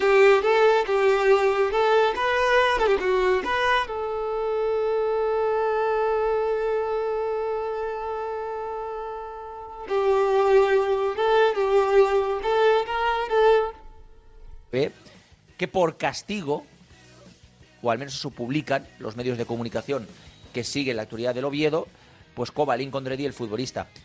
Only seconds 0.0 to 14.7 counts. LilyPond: \new Staff \with { instrumentName = "violin" } { \time 4/4 \tempo 4 = 140 g'4 a'4 g'2 | a'4 b'4. a'16 g'16 fis'4 | b'4 a'2.~ | a'1~ |
a'1~ | a'2. g'4~ | g'2 a'4 g'4~ | g'4 a'4 ais'4 a'4 | }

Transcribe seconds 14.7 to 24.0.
ve que por castigo, o al menos eso publican los medios de comunicación que siguen la actualidad del Oviedo, pues Kovalein Condredi, el futbolista